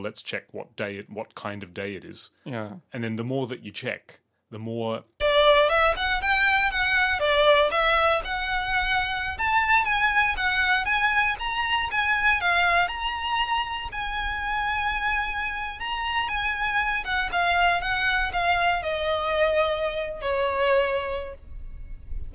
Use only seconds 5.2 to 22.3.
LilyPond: \new Staff \with { instrumentName = "violin" } { \time 4/4 \tempo 4 = 119 d''4 e''8 fis''8 g''4 fis''4 | d''4 e''4 fis''2~ | fis''16 a''4 gis''4 fis''4 gis''8.~ | gis''16 ais''4 gis''4 f''4 ais''8.~ |
ais''4~ ais''16 gis''2~ gis''8.~ | gis''4 ais''4 gis''4. fis''8 | f''4 fis''4 f''4 dis''4~ | dis''4.~ dis''16 cis''2~ cis''16 | }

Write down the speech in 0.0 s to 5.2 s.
let's check what day, it, what kind of day it is. yeah, And then the more that you check, the more